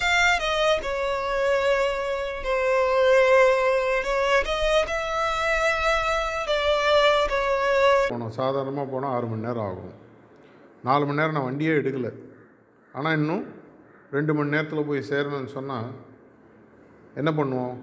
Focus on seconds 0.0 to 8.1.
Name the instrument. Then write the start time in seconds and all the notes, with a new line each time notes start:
violin
0.00 F5
0.39 D#5
0.82 C#5
2.43 C5
4.03 C#5
4.45 D#5
4.87 E5
6.46 D5
7.29 C#5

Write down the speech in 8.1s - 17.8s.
போனோம். சாதாரணமாக போனால் ஆறு மணி நேரம் ஆகும். நாலு மணி நேரம் நான் வண்டியே எடுக்கலை. ஆனால் இன்னும் ரெண்டு மணி நேரத்தில் போய் சேரணும்னு சொன்னால் என்ன பண்ணுவோம்?